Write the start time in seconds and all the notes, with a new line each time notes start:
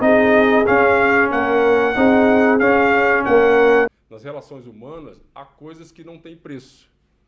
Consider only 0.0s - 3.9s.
0.00 C4 D#4 G#4 D#5
0.66 C#4 F5
1.31 A#3 A#4 F#5
1.94 C4 D#4 G#4
2.59 C#4 F5
3.24 A#3 A#4 F#5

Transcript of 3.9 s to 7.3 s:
Nas relações humanas, há coisas que não têm preço.